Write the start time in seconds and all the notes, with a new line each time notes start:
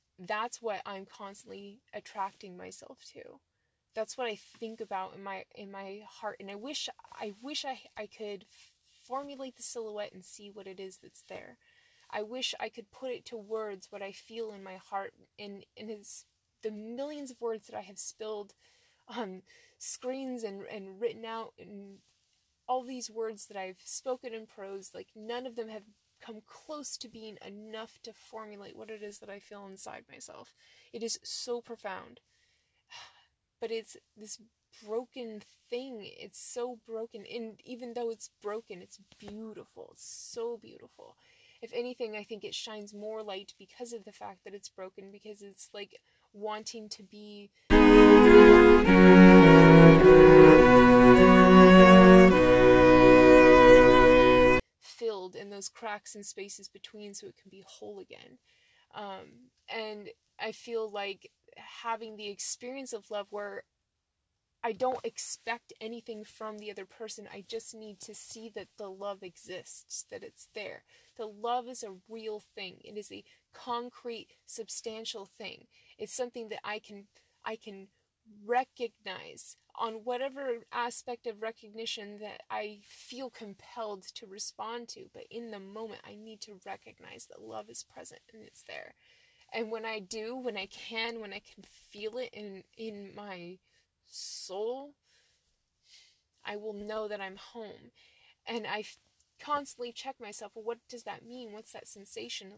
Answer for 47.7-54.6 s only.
47.70 G#3 B3 D#4 G#4
48.24 F4
48.84 F#3 C#4 F#4 A#4
49.40 E3
50.00 D#3 F#3 B4
50.57 B2 B3
51.14 F#3 C#5
51.76 A#3
52.30 B2 D#4 B4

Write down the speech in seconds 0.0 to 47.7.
that's what I'm constantly attracting myself to. That's what I think about in my in my heart. And I wish I wish I I could formulate the silhouette and see what it is that's there. I wish I could put it to words what I feel in my heart and and it's the millions of words that I have spilled on screens and, and written out and all these words that I've spoken in prose, like none of them have come close to being enough to formulate what it is that I feel inside myself. It is so profound. But it's this broken thing. It's so broken. And even though it's broken, it's beautiful. It's so beautiful. If anything, I think it shines more light because of the fact that it's broken, because it's like wanting to be